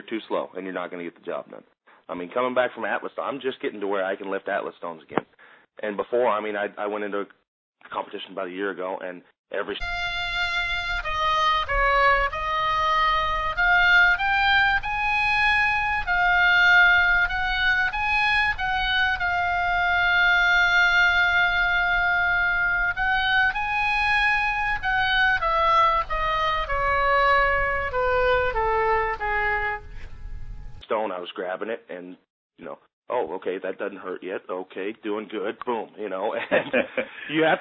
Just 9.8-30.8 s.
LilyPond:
\new Staff \with { instrumentName = "oboe" } { \time 4/4 \tempo 4 = 96 f''2 dis''4 cis''4 | dis''2 f''4 g''4 | gis''2 f''2 | fis''4 gis''4 fis''4 f''4~ |
f''1~ | f''4 fis''4 gis''2 | fis''4 e''4 dis''4 cis''4~ | cis''4 b'4 a'4 gis'4 | }